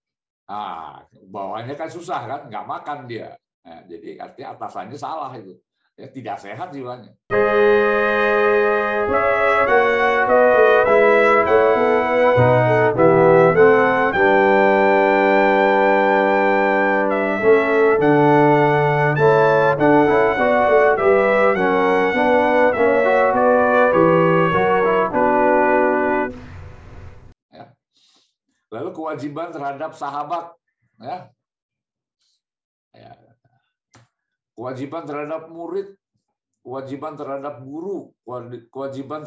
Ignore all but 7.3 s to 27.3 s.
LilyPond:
<<
  \new Staff \with { instrumentName = "trumpet" } { \time 4/4 \tempo 4 = 101 dis''2. e''4 | fis''4 dis''4 e''4 fis''4~ | fis''4. e''4 fis''4 g''8~ | g''1~ |
g''8 e''4. fis''2 | a''4 fis''2 e''4 | fis''2 e''4 d''4 | cis''2 b'2 | }
  \new Staff \with { instrumentName = "horn" } { \time 4/4 c''2. cis''4~ | cis''4 b'2 cis''8 a'8 | b'4 a'8 g'4 a'4 b'8~ | b'1~ |
b'4 a'2. | cis''4 a'4 d''4 b'4 | ais'4 b'4 cis''4 b'4~ | b'4 ais'4 fis'2 | }
  \new Staff \with { instrumentName = "trombone" } { \time 4/4 gis'1 | fis'2 e'2~ | e'8 dis'4 b4 c'4 d'8~ | d'1~ |
d'4 cis'4 d'2 | e'4 d'8 e'8 fis'4 g'4 | cis'4 d'4 cis'8 fis'4. | g'4 fis'8 e'8 d'2 | }
  \new Staff \with { instrumentName = "tuba" } { \time 4/4 gis2. cis'4 | ais4 b8 a8 gis4 a8 b8~ | b8 b,4 e4 a4 g8~ | g1~ |
g4 a4 d2 | a4 d'8 cis'8 b8 a8 g4 | fis4 b4 ais4 b4 | e4 fis4 b2 | }
>>